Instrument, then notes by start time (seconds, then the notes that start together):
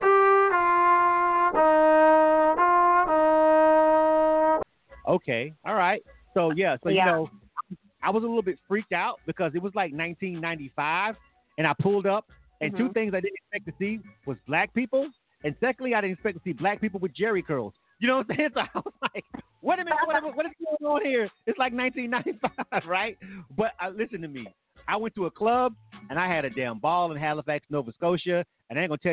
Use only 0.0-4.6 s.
trombone
0.01 G4
0.51 F4
1.55 D#4
2.57 F4
3.07 D#4